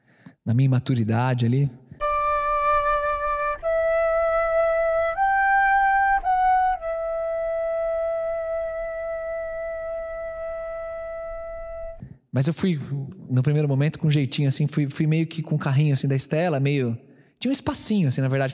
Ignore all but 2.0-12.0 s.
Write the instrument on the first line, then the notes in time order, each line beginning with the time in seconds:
flute
2.00 D5
3.62 E5
5.14 G5
6.22 F#5
6.75 E5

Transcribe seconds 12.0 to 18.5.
Mas eu fui, no primeiro momento, com um jeitinho assim, fui, fui meio que com o um carrinho assim da Estela, meio. Tinha um espacinho assim, na verdade.